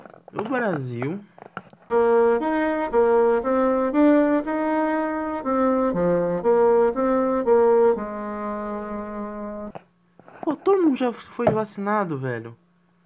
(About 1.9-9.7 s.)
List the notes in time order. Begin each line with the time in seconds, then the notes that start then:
1.90 A#3
2.40 D#4
2.91 A#3
3.42 C4
3.92 D4
4.45 D#4
5.44 C4
5.93 F3
6.42 A#3
6.94 C4
7.44 A#3
7.95 G#3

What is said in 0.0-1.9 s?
O Brasil.